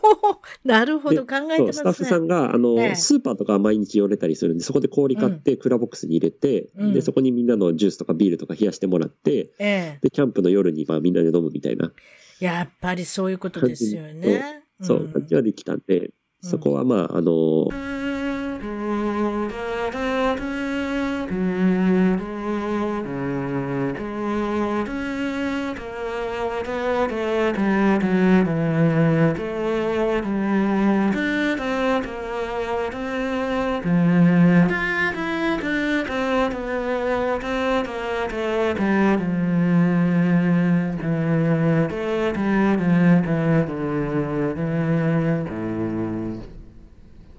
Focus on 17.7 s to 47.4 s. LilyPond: \new Staff \with { instrumentName = "cello" } { \time 4/4 \tempo 4 = 67 cis'4 gis4 ais8 c'8 cis'4 | fis4 gis4 cis4 gis4 | cis'4 ais4 b8 a8 g8 fis8 | e4 a4 g4 d'8 c'8 |
ais4 c'4 f4 f'8 e'8 | d'8 c'8 b4 c'8 ais8 a8 g8 | f2 e4 a8 g8 | f8 e8 d4 e4 a,4 | }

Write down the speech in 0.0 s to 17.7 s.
なるほど、考えてますね。スタッフさんが、あの、スーパーとか毎日寄れたりするんで、そこで氷買って、クーラーボックスに入れて、うん、で、そこにみんなのジュースとかビールとか冷やしてもらって、えで、キャンプの夜に、まあみんなで飲むみたいな。やっぱりそういうことですよね。そう、感じはできたんで、そこはまあ、あの、